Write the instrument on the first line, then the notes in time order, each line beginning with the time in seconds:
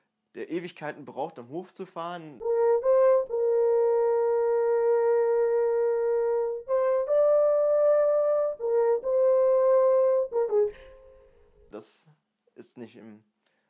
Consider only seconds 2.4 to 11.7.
horn
2.40 A#4
2.82 C5
3.29 A#4
6.67 C5
7.07 D5
8.59 A#4
9.03 C5
10.31 A#4
10.49 G#4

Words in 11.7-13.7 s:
Das ist nicht im